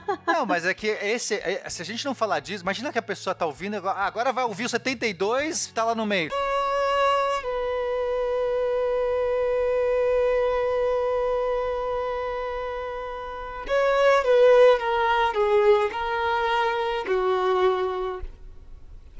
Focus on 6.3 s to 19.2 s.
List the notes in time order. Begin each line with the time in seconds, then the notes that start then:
6.30 C#5
7.43 B4
13.67 C#5
14.24 B4
14.79 A#4
15.34 G#4
15.92 A#4
17.07 F#4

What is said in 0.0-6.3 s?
Não, mas é que esse. é- se a gente não falar disso, imagina que a pessoa tá ouvindo. agora- ah, Agora vai ouvir o 72, tá lá no meio.